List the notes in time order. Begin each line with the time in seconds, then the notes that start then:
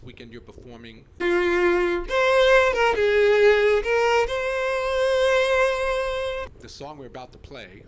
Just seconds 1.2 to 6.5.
1.20 F4
2.09 C5
2.73 A#4
2.95 G#4
3.83 A#4
4.27 C5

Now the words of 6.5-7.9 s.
the song we're about to play.